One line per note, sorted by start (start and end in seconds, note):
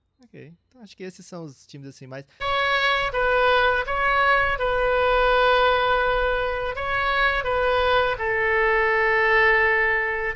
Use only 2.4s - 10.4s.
2.40 3.12 C#5
3.13 3.85 B4
3.86 4.58 C#5
4.58 6.75 B4
6.75 7.44 C#5
7.44 8.16 B4
8.18 10.35 A4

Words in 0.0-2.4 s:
Ok. Então acho que esses são os times assim mais.